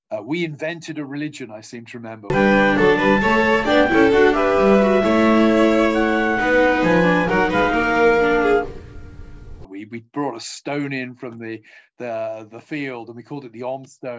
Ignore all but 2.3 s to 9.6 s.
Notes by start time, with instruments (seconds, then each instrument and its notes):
2.30 double bass G3, viola D4, violin B4, clarinet G5
2.76 double bass F#3, violin A4, clarinet A5
2.98 double bass G3, violin B4
3.21 double bass A3, viola A4, violin C#5
3.64 double bass B3, viola D4, violin D5, clarinet G5
3.88 double bass C#4, viola E4, violin A4
4.11 double bass D4, viola F#4, clarinet F#5
4.33 viola G4, violin B4, clarinet E5
4.58 double bass G3
4.82 viola F#4
5.02 double bass A3, viola E4, violin C#5
5.94 clarinet F#5
6.37 double bass B3, viola D#4, violin B4
6.83 double bass F3, clarinet G#5
7.02 viola D4
7.27 double bass F#3, viola D#4, violin A#4, clarinet F#5
7.49 double bass G#3, violin B4, clarinet F5
7.72 double bass A#3, violin A#4
8.19 viola D4
8.41 violin G#4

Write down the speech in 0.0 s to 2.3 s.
Uh, we invented a religion. I seem to remember.